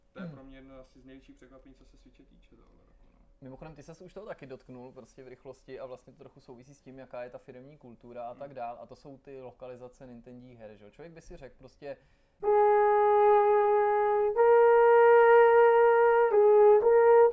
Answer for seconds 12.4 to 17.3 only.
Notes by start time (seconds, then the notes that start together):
12.43 G#4
14.35 A#4
16.31 G#4
16.82 A#4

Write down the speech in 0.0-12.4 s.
to je pro mě jedno asi z největších překvapení, co se Switche týče tohle roku. Mimochodem, ty se už toho taky dotknul prostě v rychlosti a vlastně to trochu souvisí s tím, jaká je ta firmní kultura a tak dál. A to jsou ty lokalizace Nintendo her, že? Člověk by si řekl prostě,